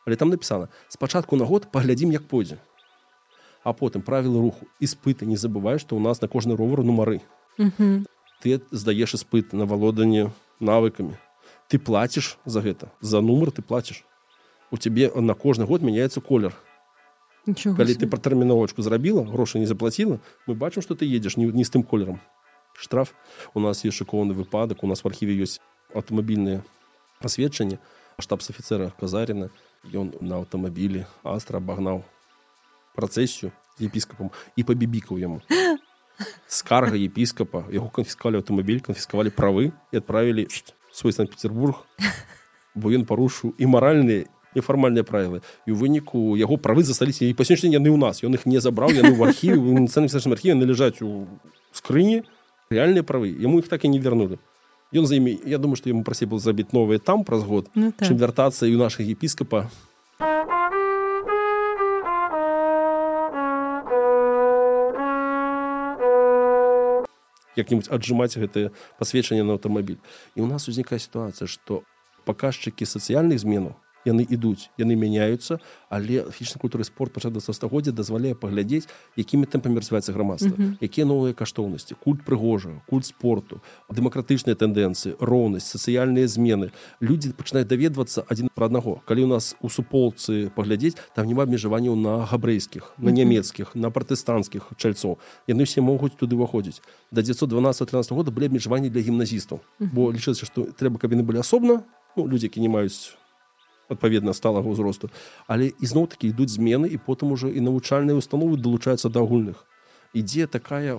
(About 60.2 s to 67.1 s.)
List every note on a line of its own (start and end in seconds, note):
60.20 60.46 D#4
60.49 60.71 F4
60.71 61.23 G4
61.28 61.76 G#4
61.76 62.03 G4
62.04 62.31 F4
62.31 63.31 D#4
63.31 63.84 C#4
63.89 64.94 B3
64.95 65.98 C#4
65.98 67.03 B3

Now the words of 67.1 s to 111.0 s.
як-нибудь аджымаць гэтае пасведчанне на аўтамабіль. І у нас узнікае сітуацыя што паказчыкі сацыяльных зменаў яны ідуць яны мяняюцца але фічна культуры спорт пачат да стагоддзя дазваляе паглядзець якімі тэмпамі развіваецца грамадства mm -hmm. якія новыя каштоўнасці культ прыгожа культ спорту дэмакратычныя тэндэнцыі роўнасць сацыяльныя змены. Людзі пачынаюць даведвацца адзін пра аднаго. Калі у нас у суполцы паглядзець там няма абмежаванняў на габрэйскіх на нямецкіх на пратэстанцкіх чальцоў. Яны ўсе могуць туды ўваходзіць да 912 13 года былі абмежаванні для гімназістаў. Mm -hmm. бо лічыцца што трэба каб яны былі асобна ну, людзі які не маюць адпаведна сталага ўзросту. Але ізноў такі ідуць змены і потым ужо і навучальныя установы далучаюцца да агульных. Ідзе такая